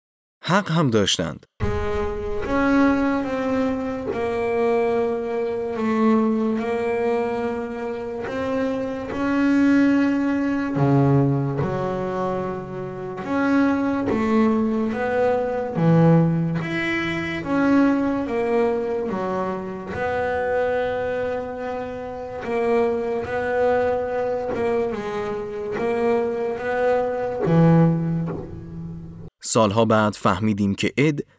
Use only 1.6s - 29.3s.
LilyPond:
\new Staff \with { instrumentName = "double bass" } { \time 4/4 \tempo 4 = 72 gis4 cis'4 c'4 ais4~ | ais4 a4 ais2 | c'4 cis'2 cis4 | fis2 cis'4 a4 |
b4 e4 e'4 cis'4 | ais4 fis4 b2~ | b4 ais4 b4. ais8 | gis4 ais4 b4 e4 | }